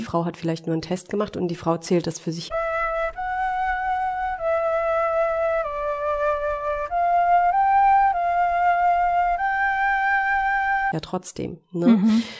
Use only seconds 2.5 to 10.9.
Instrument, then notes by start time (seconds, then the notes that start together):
flute
2.50 E5
3.14 F#5
4.38 E5
5.63 D5
6.89 F5
7.51 G5
8.12 F5
9.37 G5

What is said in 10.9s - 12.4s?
ja trotzdem. Ne? Mhm.